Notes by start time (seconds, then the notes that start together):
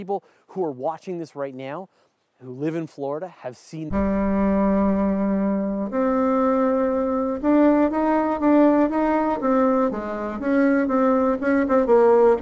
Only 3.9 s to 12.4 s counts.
3.91 G3
5.90 C4
7.41 D4
7.90 D#4
8.40 D4
8.89 D#4
9.40 C4
9.90 G#3
10.39 C#4
10.87 C4
11.40 C#4
11.68 C4
11.86 A#3